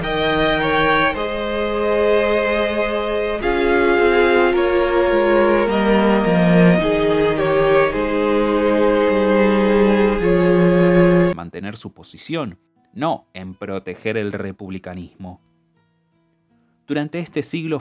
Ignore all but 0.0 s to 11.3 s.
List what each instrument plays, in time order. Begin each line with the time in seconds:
0.00 cello D#3, viola A#4, violin D#5 G5
0.61 violin C#5
1.13 cello G#3, viola G#4, violin C5 D#5
3.40 cello C#4, viola F4, violin G#4 F5
3.97 cello C4
4.52 cello A#3, violin A#4 C#5
5.11 cello G#3
5.66 cello G3, viola A#3, violin D#5
6.25 cello F3
6.78 cello D#3, viola D#4, violin G#4
7.36 violin G4 C#5
7.91 cello G#3, violin G#4 C5
9.08 cello G3
10.19 cello F3, viola F4, violin C#5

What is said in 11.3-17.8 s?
mantener su posición, no en proteger el republicanismo. Durante este siglo